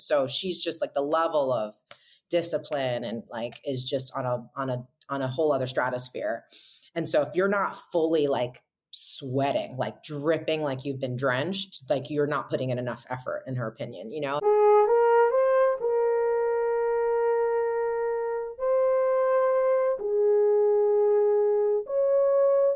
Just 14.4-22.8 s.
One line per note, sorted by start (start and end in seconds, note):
14.41 14.87 G#4
14.87 15.30 A#4
15.30 15.77 C5
15.80 18.58 A#4
18.58 19.98 C5
19.99 21.85 G#4
21.86 22.76 C#5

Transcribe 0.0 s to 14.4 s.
So she's just like the level of discipline and like is just on a, on a, on a whole other stratosphere. And so if you're not fully like sweating, like dripping, like you've been drenched, like you're not putting in enough effort, in her opinion, you know?